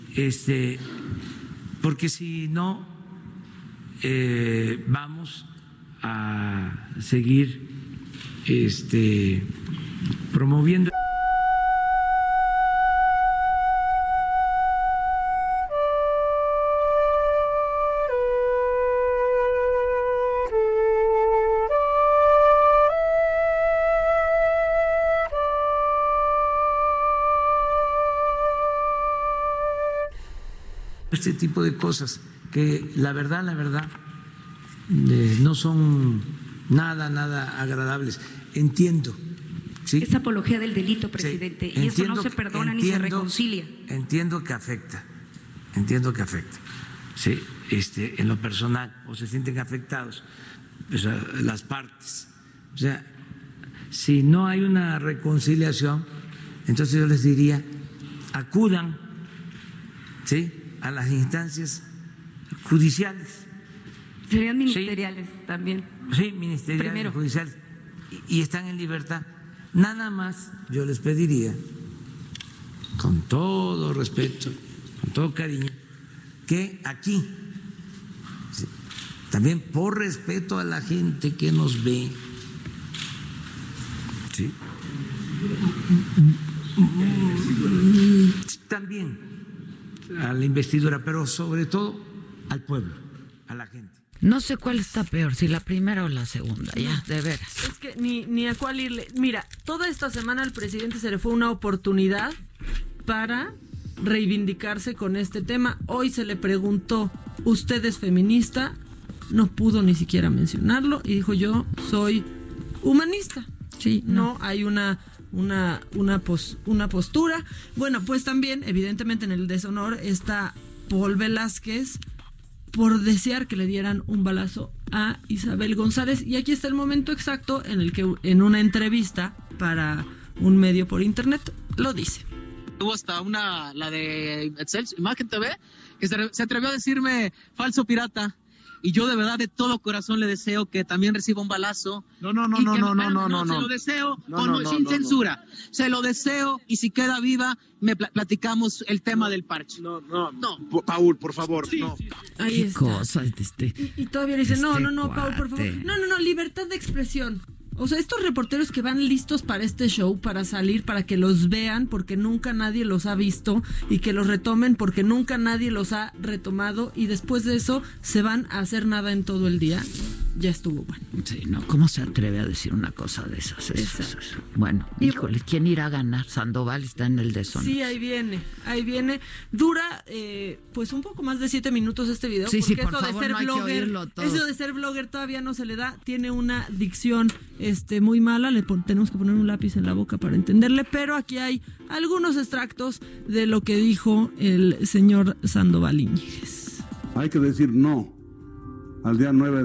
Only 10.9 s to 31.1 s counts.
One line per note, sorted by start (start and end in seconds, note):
10.90 15.68 F#5
15.68 18.08 D5
18.08 20.48 B4
20.50 21.69 A4
21.69 22.88 D5
22.88 25.28 E5
25.31 30.11 D5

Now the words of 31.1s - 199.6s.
este tipo de cosas que la verdad, la verdad, eh, no son nada, nada agradables. Entiendo. ¿sí? Es apología del delito, presidente, y eso no se perdona ni se reconcilia. Entiendo que afecta, entiendo que afecta. Sí, este, en lo personal, o se sienten afectados las partes. O sea, si no hay una reconciliación, entonces yo les diría, acudan ¿sí? a las instancias judiciales. Serían ministeriales también. Sí, ministeriales, judiciales. Y, están en libertad. Nada más yo les pediría, con todo respeto, con todo cariño, que aquí, también por respeto a la gente que nos ve, ¿sí? También a la investidura, pero sobre todo al pueblo, a la gente. No sé cuál está peor, si la primera o la segunda, ya, de veras. Es que ni, ni a cuál irle. Mira, toda esta semana al presidente se le fue una oportunidad para reivindicarse con este tema. Hoy se le preguntó, ¿usted es feminista? No pudo ni siquiera mencionarlo y dijo yo soy humanista. Sí, no hay una una, una, una postura. Bueno, pues también, evidentemente, en el deshonor está Paul Velázquez por desear que le dieran un balazo a Isabel González. Y aquí está el momento exacto en el que en una entrevista para un medio por internet lo dice. Hubo hasta una, la de Excel, Imagen TV, que se atrevió a decirme falso pirata y yo de verdad de todo corazón le deseo que también reciba un balazo. No, no, no, no, no, no, no, no, Se lo deseo sin censura. Se lo deseo y si queda viva me platicamos el tema del parche. No, no, no. Paul, por favor, no. Ahí Qué cosa este. Y, todavía le dice, no, este no, no, Paul, por favor. No, no, no, libertad de expresión. O sea, estos reporteros que van listos para este show, para salir, para que los vean, porque nunca nadie los ha visto, y que los retomen porque nunca nadie los ha retomado, y después de eso se van a hacer nada en todo el día, ya estuvo bueno. Sí, ¿no? ¿Cómo se atreve a decir una cosa de esas? Bueno, híjole, ¿quién irá a ganar? Sandoval está en el deshonor. Sí, ahí viene, ahí viene. Dura, eh, pues un poco más de siete minutos este video, sí, porque eso de ser blogger, eso de ser blogger todavía no se le da, tiene una dicción este, muy mala, le tenemos que poner un lápiz en la boca para entenderle, pero aquí hay algunos extractos de lo que dijo el señor Sandoval Iñiguez. Hay que decir no al día 9